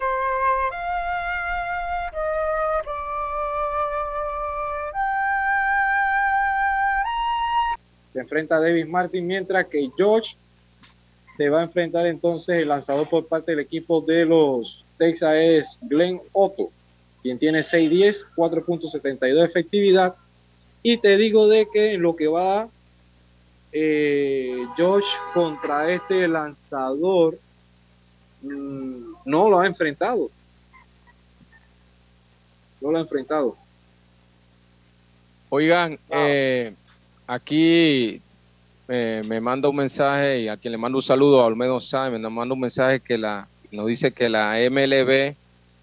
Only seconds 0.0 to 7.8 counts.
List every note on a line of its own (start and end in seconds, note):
0.00 0.71 C5
0.71 2.12 F5
2.12 2.82 D#5
2.85 4.92 D5
4.92 7.04 G5
7.04 7.74 A#5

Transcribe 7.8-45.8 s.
Se enfrenta a David Martin, mientras que George se va a enfrentar entonces el lanzador por parte del equipo de los Texas es Glenn Otto, quien tiene 6-10, 4.72 de efectividad. Y te digo de que en lo que va eh, Josh contra este lanzador mm, no lo ha enfrentado. No lo ha enfrentado. Oigan, eh, aquí eh, me manda un mensaje y a quien le mando un saludo a Olmedo Sáenz, nos manda un mensaje que la, nos dice que la MLB